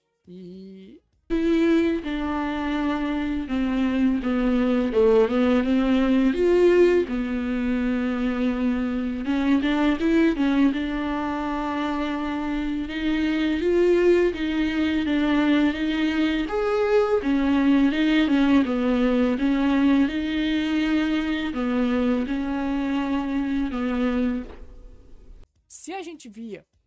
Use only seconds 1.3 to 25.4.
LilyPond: \new Staff \with { instrumentName = "viola" } { \time 4/4 \tempo 4 = 83 e'4 d'2 c'4 | b4 a8 b8 c'4 f'4 | b2. cis'8 d'8 | e'8 cis'8 d'2. |
dis'4 f'4 dis'4 d'4 | dis'4 gis'4 cis'4 dis'8 cis'8 | b4 cis'4 dis'2 | b4 cis'2 b4 | }